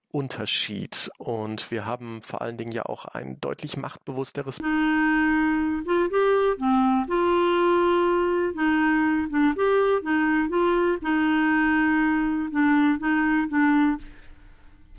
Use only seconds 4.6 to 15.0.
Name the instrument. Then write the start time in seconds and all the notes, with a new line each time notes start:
clarinet
4.60 D#4
5.85 F4
6.10 G4
6.57 C4
7.07 F4
8.54 D#4
9.29 D4
9.55 G4
10.01 D#4
10.49 F4
11.02 D#4
12.50 D4
12.99 D#4
13.48 D4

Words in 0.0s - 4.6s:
Unterschied. Und wir haben vor allen Dingen ja auch ein deutlich machtbewussteres